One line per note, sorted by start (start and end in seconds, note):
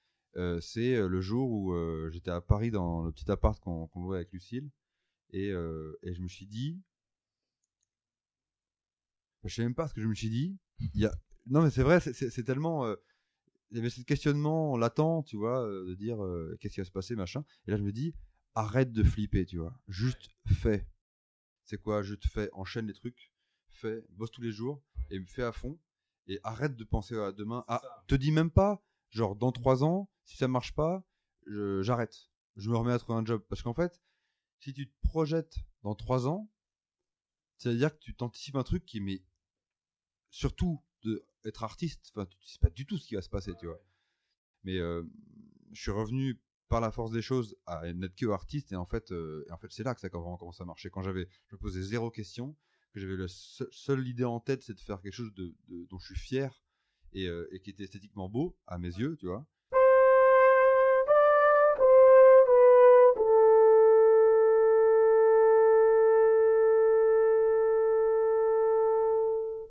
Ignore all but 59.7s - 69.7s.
59.72 61.07 C5
61.07 61.76 D5
61.78 62.46 C5
62.46 63.15 B4
63.16 69.70 A4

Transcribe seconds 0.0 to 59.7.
euh, c'est euh, le jour où euh, j'étais à Paris dans le petit appart qu'on qu louait avec Lucille et, euh, et je me suis dit, je sais même pas ce que je me suis dit. Y a, non mais c'est vrai, c'est tellement, euh, il y avait ce questionnement latent, tu vois, de dire qu'est-ce qui va se passer, machin. Et là je me dis, arrête de flipper, tu vois, juste fais. C'est quoi? Je te fais, enchaîne les trucs, fais, bosse tous les jours et fais à fond. Et arrête de penser à demain. Ah, te dis même pas, genre dans trois ans, si ça marche pas, j'arrête. Je, me remets à trouver un job. Parce qu'en fait, si tu te projettes dans trois ans, c'est-à-dire que tu t'anticipes un truc qui mais surtout de être artiste. Enfin, tu sais pas du tout ce qui va se passer, tu vois. Mais euh, je suis revenu par la force des choses à n'être que artiste et en fait euh, et en fait c'est là que ça a vraiment commencé à marcher. Quand j'avais je me posais zéro question que j'avais la seule idée en tête c'est de faire quelque chose de, de, dont je suis fier et, euh, et, qui était esthétiquement beau à mes yeux tu vois